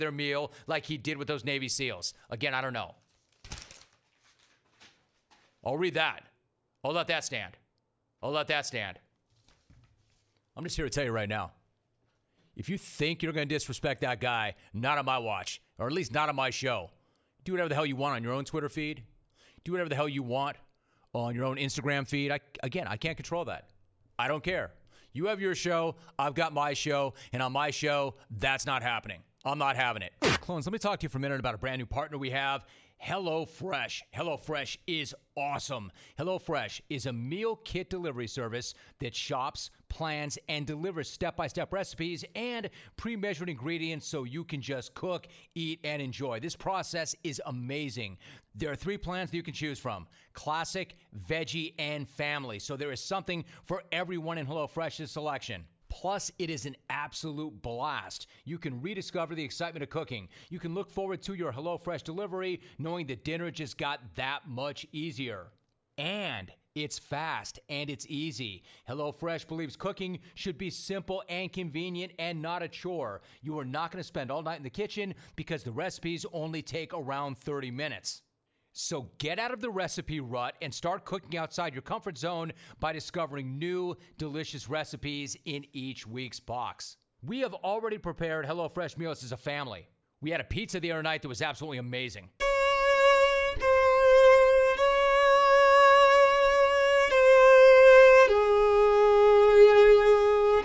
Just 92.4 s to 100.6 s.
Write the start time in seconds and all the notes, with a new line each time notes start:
92.40 C#5
93.60 C5
94.77 C#5
97.10 C5
98.28 G#4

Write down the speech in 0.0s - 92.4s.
their meal like he did with those Navy SEALs? Again, I don't know. I'll read that. I'll let that stand. I'll let that stand. I'm just here to tell you right now. If you think you're going to disrespect that guy, not on my watch, or at least not on my show. Do whatever the hell you want on your own Twitter feed. Do whatever the hell you want on your own Instagram feed. I, again, I can't control that. I don't care. You have your show, I've got my show, and on my show, that's not happening. I'm not having it. Clones, let me talk to you for a minute about a brand new partner we have. HelloFresh. HelloFresh is awesome. HelloFresh is a meal kit delivery service that shops, plans, and delivers step by step recipes and pre measured ingredients so you can just cook, eat, and enjoy. This process is amazing. There are three plans that you can choose from classic, veggie, and family. So there is something for everyone in HelloFresh's selection. Plus, it is an absolute blast. You can rediscover the excitement of cooking. You can look forward to your HelloFresh delivery knowing that dinner just got that much easier. And it's fast and it's easy. HelloFresh believes cooking should be simple and convenient and not a chore. You are not going to spend all night in the kitchen because the recipes only take around 30 minutes. So get out of the recipe rut and start cooking outside your comfort zone by discovering new, delicious recipes in each week's box. We have already prepared HelloFresh meals as a family. We had a pizza the other night that was absolutely amazing.